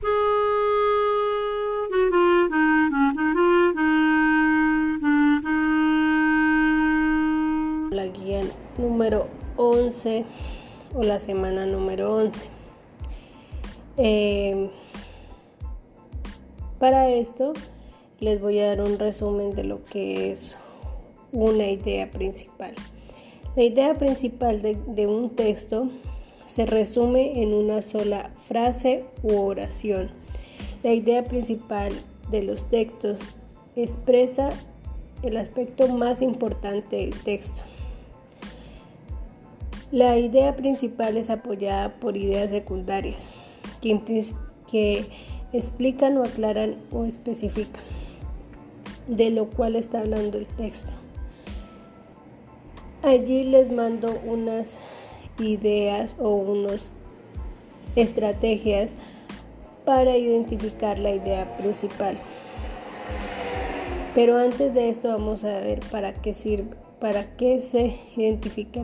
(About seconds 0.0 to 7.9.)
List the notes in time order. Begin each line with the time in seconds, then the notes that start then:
0.02 G#4
1.89 F#4
2.10 F4
2.49 D#4
2.90 C#4
3.14 D#4
3.34 F4
3.73 D#4
4.99 D4
5.41 D#4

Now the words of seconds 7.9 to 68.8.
la guía número 11 o la semana número 11. Eh, para esto les voy a dar un resumen de lo que es una idea principal. La idea principal de, un texto se resume en una sola frase u oración. La idea principal de los textos expresa el aspecto más importante del texto. La idea principal es apoyada por ideas secundarias que, que explican o aclaran o especifican de lo cual está hablando el texto. Allí les mando unas ideas o unas estrategias para identificar la idea principal. Pero antes de esto vamos a ver para qué sirve, para qué se identifica